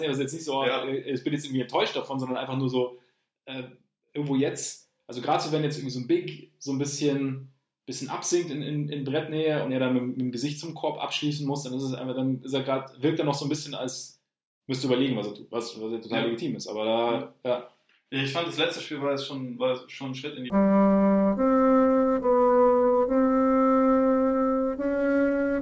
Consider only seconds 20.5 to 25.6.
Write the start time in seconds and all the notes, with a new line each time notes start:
20.50 G3
21.35 C4
22.21 B3
23.07 C4
24.77 C#4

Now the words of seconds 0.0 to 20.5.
Nee, weil es jetzt nicht so, Ja. äh, ich bin jetzt irgendwie enttäuscht davon, sondern einfach nur so, äh, irgendwo jetzt, also gerade so, wenn jetzt irgendwie so ein Big so ein bisschen, bisschen absinkt in, in, in Brettnähe und er dann mit, mit dem Gesicht zum Korb abschließen muss, dann ist es einfach, dann ist er gerade, wirkt er noch so ein bisschen als, müsste überlegen, was er tut, was, was er total Ja. legitim ist. Aber da, ja, Ja, Ich fand das letzte Spiel war jetzt schon, war schon ein Schritt in die